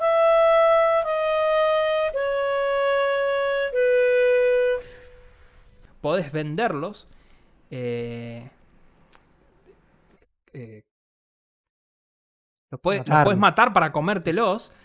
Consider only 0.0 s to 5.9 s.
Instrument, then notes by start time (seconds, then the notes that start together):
clarinet
0.00 E5
1.03 D#5
2.13 C#5
3.72 B4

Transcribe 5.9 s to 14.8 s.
Podés venderlos. eh, eh, los, puede- los podés matar para comértelos.